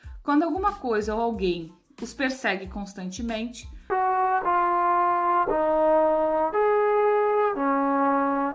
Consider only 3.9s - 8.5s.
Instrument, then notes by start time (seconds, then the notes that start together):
trombone
3.90 F#4
4.44 F4
5.49 D#4
6.52 G#4
7.55 C#4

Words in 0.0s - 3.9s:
quando alguma coisa ou alguém os persegue constantemente